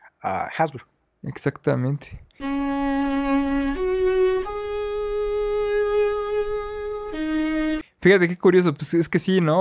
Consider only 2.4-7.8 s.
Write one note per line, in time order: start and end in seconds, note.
2.40 3.75 C#4
3.75 4.42 F#4
4.44 7.13 G#4
7.13 7.80 D#4